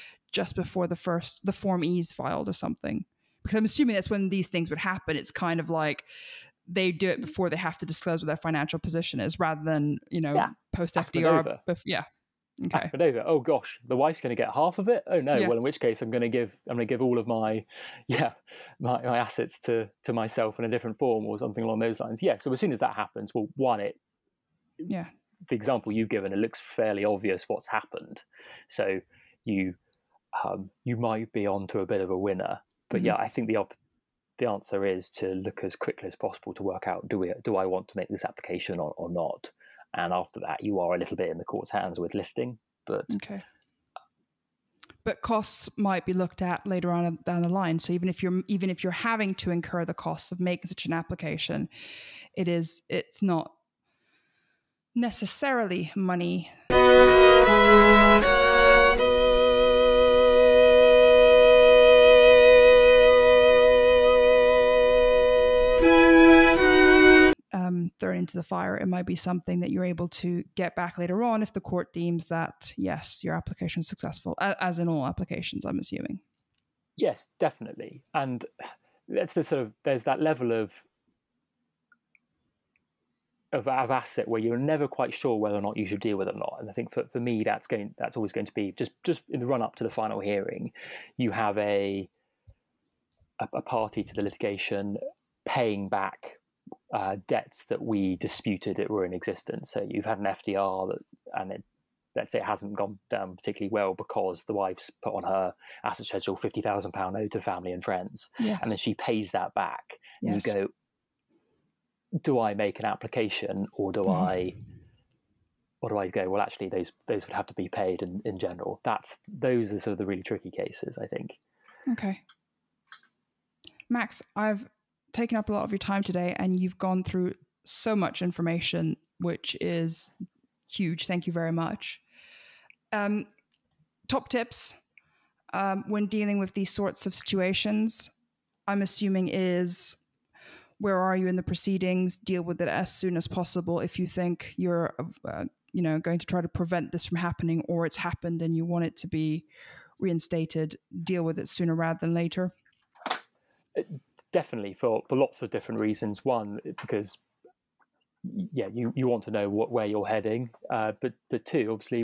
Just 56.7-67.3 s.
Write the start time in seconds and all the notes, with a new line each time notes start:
56.70 B3 F#4 B4 D#5
57.09 A#3
57.45 G#3 G#4 E5
58.20 A#3 F#4 C#5 F#5
58.97 B3 B4 D#5
65.81 E4 G#5
66.56 D#4 F#4 F#5